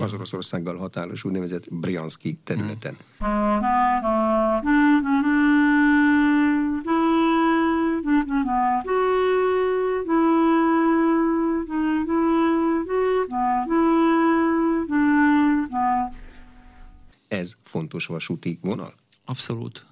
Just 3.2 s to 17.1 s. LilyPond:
\new Staff \with { instrumentName = "clarinet" } { \time 4/4 \tempo 4 = 149 gis4 b4 a4. d'8~ | d'8 cis'8 d'2.~ | d'4 e'2. | d'8 cis'8 b4 fis'2~ |
fis'4 e'2.~ | e'4 dis'4 e'2 | fis'4 b4 e'2~ | e'4 d'2 b4 | }